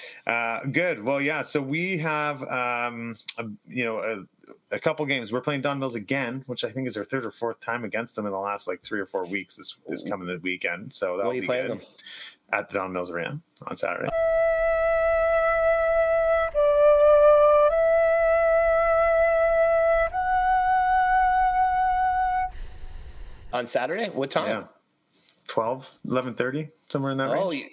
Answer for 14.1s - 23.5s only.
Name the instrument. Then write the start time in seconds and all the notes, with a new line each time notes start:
flute
14.10 E5
16.53 D5
17.69 E5
20.11 F#5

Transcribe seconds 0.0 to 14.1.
Uh, good. Well, yeah. So we have, um, a, you know, a, a couple games. We're playing Don Mills again, which I think is our third or fourth time against them in the last like three or four weeks. This this coming the weekend. So that'll When are you be playing good. them? at the Don Mills Arena on Saturday.